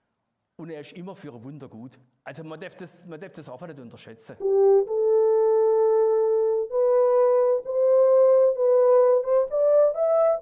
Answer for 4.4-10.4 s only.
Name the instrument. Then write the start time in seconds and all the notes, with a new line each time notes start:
horn
4.40 G4
4.87 A4
6.70 B4
7.65 C5
8.55 B4
9.23 C5
9.50 D5
9.94 E5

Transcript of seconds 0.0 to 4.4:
Und er ist immer für ein Wunder gut. Also man darf das, man darf das einfach nicht unterschätzen.